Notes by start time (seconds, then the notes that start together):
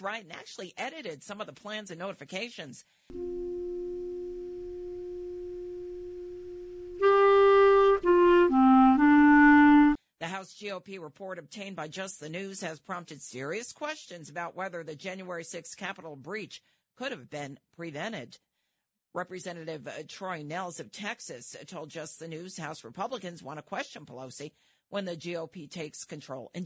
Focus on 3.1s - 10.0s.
3.10 F4
6.99 G4
8.03 F4
8.49 C4
8.97 D4